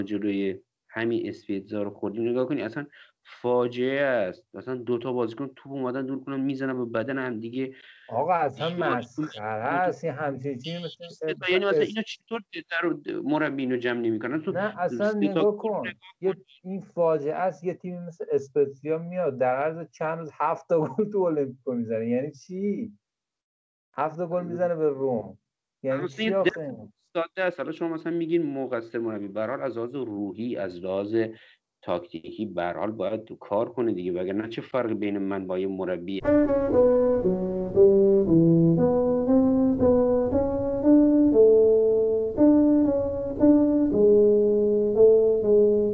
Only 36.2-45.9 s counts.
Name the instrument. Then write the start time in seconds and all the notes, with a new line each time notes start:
tuba
36.24 D4
36.46 C#4
36.72 B3
37.23 F#3
37.75 G3
38.26 E3
38.77 B3
39.26 C4
39.79 B3
40.31 C#4
40.83 D4
41.32 A3
42.37 D4
42.84 C#4
43.39 D4
43.92 G#3
44.95 A3
45.42 G#3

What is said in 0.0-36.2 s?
جلوی همین اسپیتزا رو خوردیم نگاه کنی اصلا فاجعه است. مثلا دو تا بازیکن توپ اومدن دور کنن می‌زنن به بدن هم دیگه. آقا اصلا مسخره است. این همچین چیزی مثل یعنی مثلا اینا چطور در مربی اینو جمع نمی‌کنن؟ تو نه اصلا نگاه کن. یه این فاجعه است یه تیمی مثل اسپتزیا میاد در عرض چند روز هفت تا گل تو المپیکو می‌زنه. یعنی چی؟ هفت گل می‌زنه به روم. یعنی چی ساده است. حالا شما مثلا میگین مقصر مربی. برحال از لحاظ روحی از لحاظ تاکتیکی برحال باید تو کار کنه دیگه. وگرنه چه فرق بین من با یه مربی